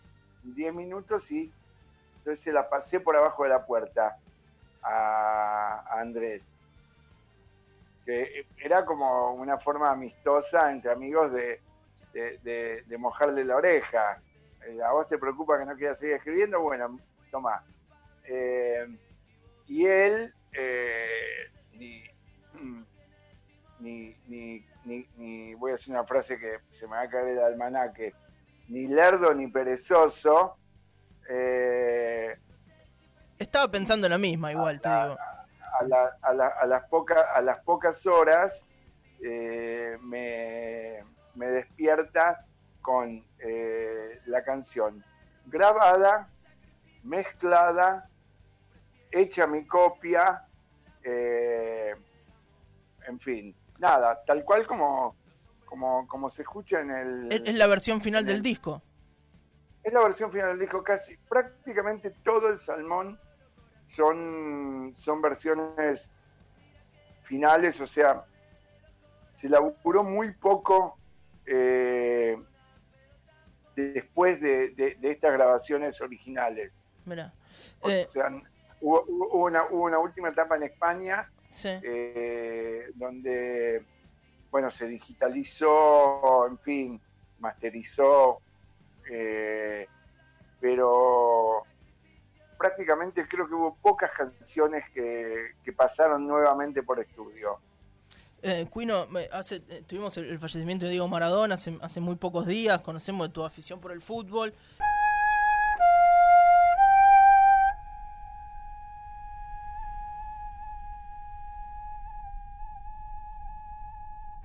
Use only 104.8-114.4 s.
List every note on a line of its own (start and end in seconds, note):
104.80 105.77 G#5
105.79 106.74 F5
106.74 107.70 G5
107.70 114.44 G#5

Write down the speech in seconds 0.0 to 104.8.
en 10 minutos y entonces se la pasé por abajo de la puerta a, Andrés. que era como una forma amistosa entre amigos de, de, mojarle la oreja. Eh, ¿A vos te preocupa que no quieras seguir escribiendo? Bueno, toma. Eh, y él, eh, ni, ni, ni, ni, voy a decir una frase que se me va a caer el almanaque, ni lerdo ni perezoso. Estaba pensando en la misma, igual, te digo a, las, pocas a las pocas horas eh, me, despierta con eh, la canción grabada, mezclada, hecha mi copia, eh, en fin, nada, tal cual como, como, como se escucha en el... Es la versión final del disco. Es la versión final del disco, casi prácticamente todo el salmón son, son versiones finales, o sea, se laburó muy poco eh, después de, estas grabaciones originales. Mira. O eh, sea, hubo, una, una, última etapa en España eh, donde, bueno, se digitalizó, en fin, masterizó, pero prácticamente creo que hubo pocas canciones que, pasaron nuevamente por estudio. Eh, Cuino, hace, eh, tuvimos el, fallecimiento de Diego Maradona hace, hace muy pocos días, conocemos tu afición por el fútbol,